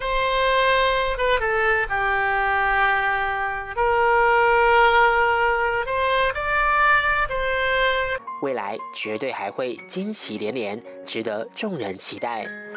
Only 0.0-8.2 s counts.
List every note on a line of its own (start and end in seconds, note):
0.00 1.17 C5
1.17 1.40 B4
1.40 1.86 A4
1.89 3.75 G4
3.75 5.86 A#4
5.86 6.33 C5
6.34 7.28 D5
7.29 8.18 C5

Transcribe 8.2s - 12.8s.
未来绝对还会惊奇连连，值得众人期待。